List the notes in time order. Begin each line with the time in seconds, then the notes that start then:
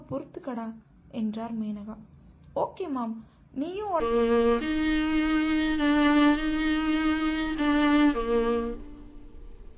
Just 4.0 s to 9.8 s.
4.00 A#3
4.61 D#4
5.78 D4
6.36 D#4
7.58 D4
8.14 A#3